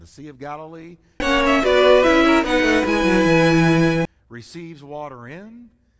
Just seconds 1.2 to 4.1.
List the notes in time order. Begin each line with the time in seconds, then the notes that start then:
1.20 A#3 C#4 C#5 F#5
1.46 E5
1.62 B3 F#4 B4 D5
2.03 C#4 E4 E5
2.26 A#4
2.43 B3 D#4 B4 F#5
2.62 A3
2.85 G#3 E4 G#5
3.04 F#3
3.25 E3